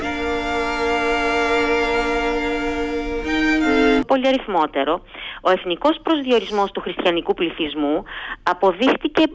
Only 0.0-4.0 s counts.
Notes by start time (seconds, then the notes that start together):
0.00 A#3 D4 A#4 F5
3.23 D#4 G5
3.60 C4 A4 F5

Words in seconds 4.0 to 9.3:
πολύ αριθμότερο, ο εθνικός προσδιορισμός του χριστιανικού πληθυσμού αποδείχτηκε